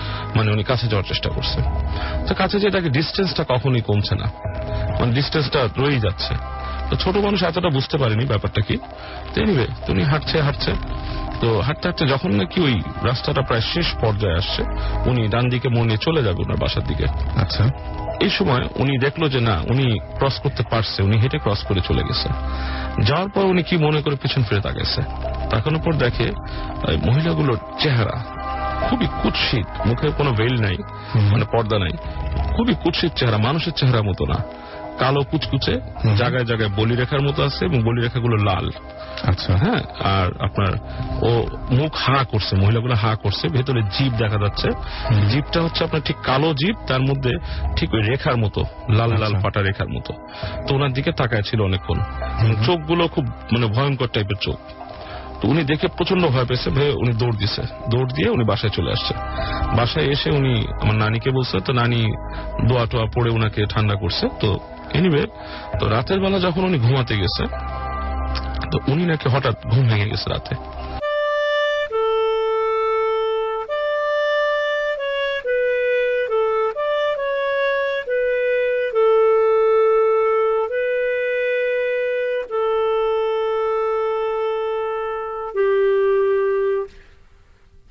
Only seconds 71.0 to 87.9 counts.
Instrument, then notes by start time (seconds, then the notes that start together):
clarinet
71.00 D5
71.89 A4
73.68 D5
74.97 C#5
75.44 B4
76.28 A4
76.74 D5
77.16 C#5
78.06 B4
78.93 A4
80.69 B4
82.49 A4
85.54 G4